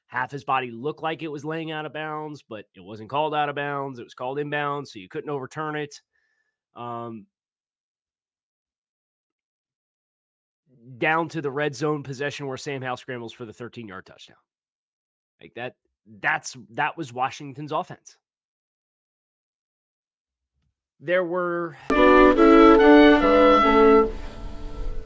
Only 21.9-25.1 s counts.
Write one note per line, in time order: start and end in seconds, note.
21.90 22.35 B3
21.90 22.36 D4
21.90 22.34 F#4
21.90 22.33 D5
22.34 22.77 C#4
22.34 22.79 E4
22.34 23.19 A4
22.34 22.78 E5
22.78 23.61 D4
22.78 23.21 D4
22.78 23.20 F#5
23.20 23.63 G#3
23.20 23.62 B4
23.20 24.05 E5
23.61 24.06 A3
23.61 24.04 C#4
23.61 24.05 A4